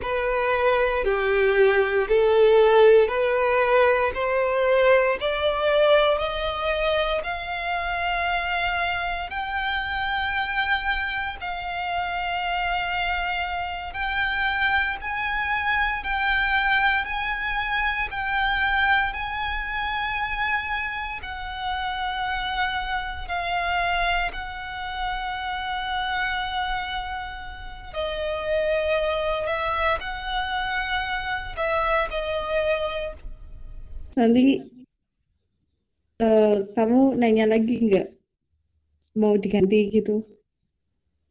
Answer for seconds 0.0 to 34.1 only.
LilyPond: \new Staff \with { instrumentName = "violin" } { \time 4/4 \tempo 4 = 58 b'4 g'4 a'4 b'4 | c''4 d''4 dis''4 f''4~ | f''4 g''2 f''4~ | f''4. g''4 gis''4 g''8~ |
g''8 gis''4 g''4 gis''4.~ | gis''8 fis''2 f''4 fis''8~ | fis''2. dis''4~ | dis''8 e''8 fis''4. e''8 dis''4 | }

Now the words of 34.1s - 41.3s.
nanti eh, kamu nanya lagi nggak? Mau diganti gitu